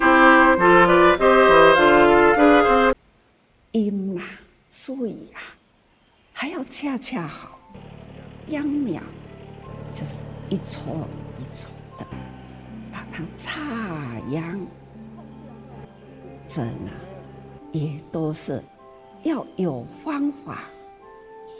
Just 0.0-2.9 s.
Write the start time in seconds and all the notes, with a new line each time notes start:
0.00 C4 E4 G4 C5
0.57 F3 F4 A4
0.87 B4 D5
1.18 C4 G4 C5 D#5
1.48 E3
1.74 D3 F4 F5
2.08 A4
2.35 D4 G#4 B4
2.63 C4 C5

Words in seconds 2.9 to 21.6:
阴啊。注意啊，还要恰恰好，秧苗就是一撮一撮的把它插秧，这呢也都是要有方法，